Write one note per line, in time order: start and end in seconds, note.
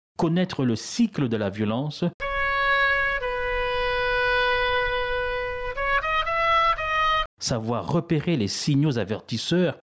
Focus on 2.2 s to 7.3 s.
2.20 3.21 C#5
3.21 5.75 B4
5.75 6.01 C#5
6.01 6.25 D#5
6.25 6.76 E5
6.76 7.26 D#5